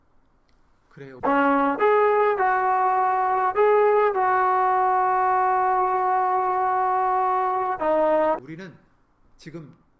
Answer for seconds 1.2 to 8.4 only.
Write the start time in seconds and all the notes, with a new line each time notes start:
1.24 C#4
1.79 G#4
2.37 F#4
3.55 G#4
4.14 F#4
7.79 D#4